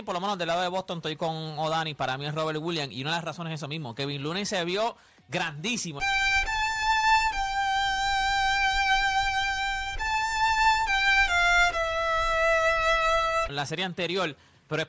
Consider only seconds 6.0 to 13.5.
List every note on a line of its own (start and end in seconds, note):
6.00 6.44 G5
6.46 7.32 A5
7.32 9.97 G5
9.98 10.86 A5
10.86 11.27 G5
11.27 11.72 F5
11.72 13.48 E5